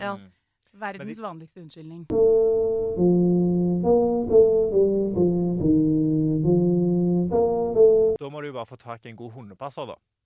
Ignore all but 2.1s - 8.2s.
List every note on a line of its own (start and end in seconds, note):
2.10 2.96 A3
2.96 3.83 F3
3.84 4.27 A#3
4.29 4.71 A3
4.71 5.14 G3
5.15 5.59 F3
5.60 6.43 D#3
6.43 7.30 F3
7.31 7.74 A#3
7.74 8.16 A3